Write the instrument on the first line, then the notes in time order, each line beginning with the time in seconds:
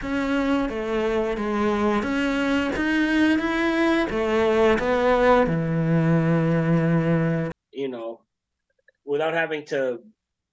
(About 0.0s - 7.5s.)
cello
0.02 C#4
0.68 A3
1.37 G#3
2.02 C#4
2.76 D#4
3.38 E4
4.10 A3
4.78 B3
5.46 E3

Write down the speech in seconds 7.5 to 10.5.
you know, without having to